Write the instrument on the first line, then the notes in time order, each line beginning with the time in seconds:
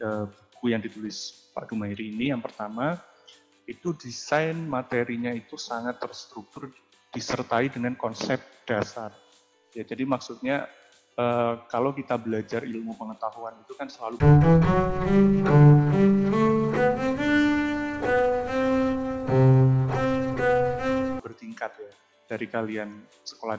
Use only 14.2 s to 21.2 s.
double bass
14.21 D3
14.42 E3
14.65 F#3
15.05 G3
15.49 D3
15.90 G3
16.31 A3
16.76 B3
16.97 C4
17.17 D4
18.05 B3
18.47 C4
19.28 C3
19.94 C4
20.38 B3
20.78 C4